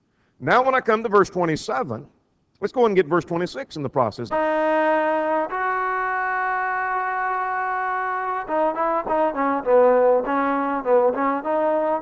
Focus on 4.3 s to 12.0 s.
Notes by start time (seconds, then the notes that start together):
4.31 D#4
5.49 F#4
8.47 D#4
8.74 E4
9.08 D#4
9.33 C#4
9.64 B3
10.25 C#4
10.83 B3
11.13 C#4
11.43 D#4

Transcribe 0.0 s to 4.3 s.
Now, when I come to verse 27, let's go and get verse 26 in the process.